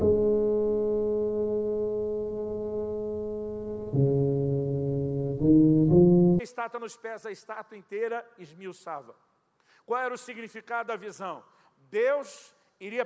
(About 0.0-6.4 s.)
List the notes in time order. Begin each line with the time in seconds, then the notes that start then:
0.00 G#3
3.93 C#3
5.40 D#3
5.90 F3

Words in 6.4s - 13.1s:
a estátua nos pés, a estátua inteira esmiuçava. Qual era o significado da visão? Deus iria